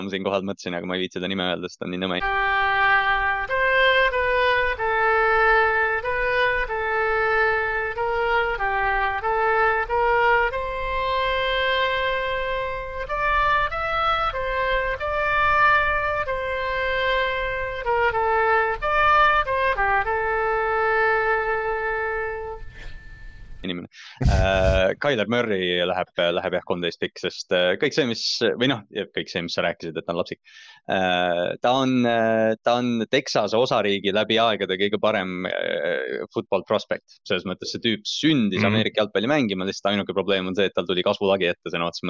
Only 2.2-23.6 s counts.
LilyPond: \new Staff \with { instrumentName = "oboe" } { \time 4/4 \tempo 4 = 94 g'2 c''4 b'4 | a'2 b'4 a'4~ | a'4 ais'4 g'4 a'4 | ais'4 c''2.~ |
c''4 d''4 e''4 c''4 | d''2 c''2~ | c''8 ais'8 a'4 d''4 c''8 g'8 | a'1 | }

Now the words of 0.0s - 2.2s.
ma siinkohal mõtlesin, aga ma ei viitsi ta nime öelda, sest ta on nii nõme